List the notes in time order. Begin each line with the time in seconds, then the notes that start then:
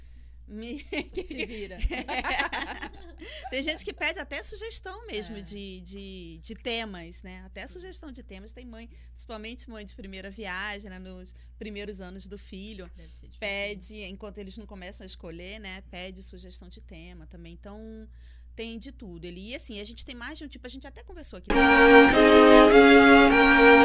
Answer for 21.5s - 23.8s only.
21.50 A#3 C#4 A#4 G5
22.11 C4 D#4 G#4 D#5
22.71 C#4 F5
23.30 A#3 A#4 G5